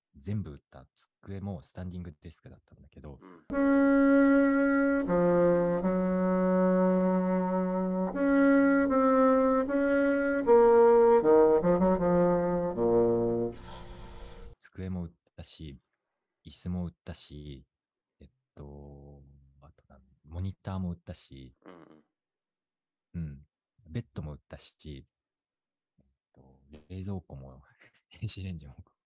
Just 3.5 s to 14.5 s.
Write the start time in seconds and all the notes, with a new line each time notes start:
3.50 C#4
5.07 F3
5.81 F#3
8.13 C#4
8.88 C4
9.67 C#4
10.45 A#3
11.21 D#3
11.62 F3
11.78 F#3
11.98 F3
12.74 A#2